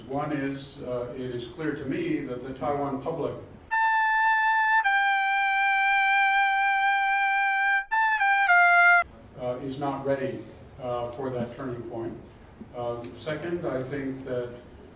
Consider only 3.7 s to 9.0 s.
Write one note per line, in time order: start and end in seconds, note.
3.70 4.83 A5
4.83 7.86 G5
7.90 8.19 A5
8.19 8.48 G5
8.48 9.02 F5